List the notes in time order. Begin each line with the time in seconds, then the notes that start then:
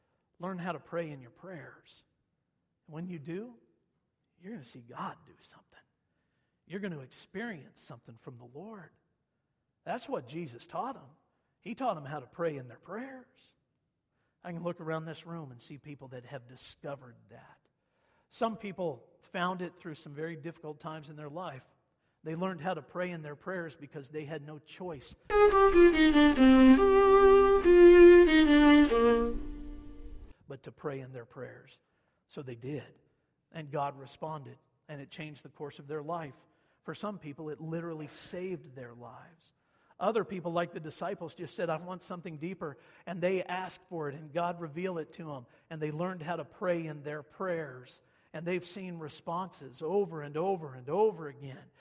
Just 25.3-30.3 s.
25.30 G#4
25.52 G4
25.73 F4
25.93 D#4
26.13 D4
26.37 C4
26.77 G4
27.64 F4
28.26 D#4
28.46 D4
28.90 A#3